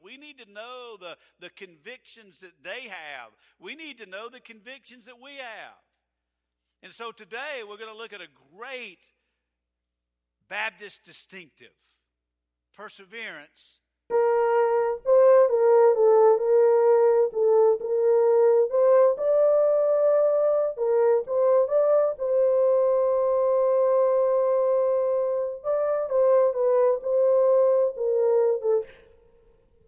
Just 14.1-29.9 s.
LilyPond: \new Staff \with { instrumentName = "horn" } { \time 4/4 \tempo 4 = 130 ais'2 c''4 ais'4 | a'4 ais'2 a'4 | ais'2 c''4 d''4~ | d''2~ d''8 ais'4 c''8~ |
c''8 d''4 c''2~ c''8~ | c''1~ | c''4 d''4 c''4 b'4 | c''2 ais'4. a'8 | }